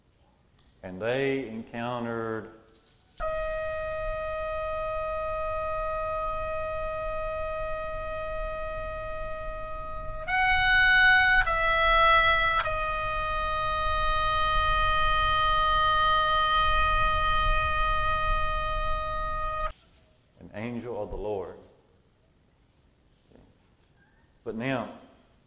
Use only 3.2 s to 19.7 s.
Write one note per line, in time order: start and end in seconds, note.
3.20 10.26 D#5
10.26 11.44 F#5
11.45 12.63 E5
12.63 19.69 D#5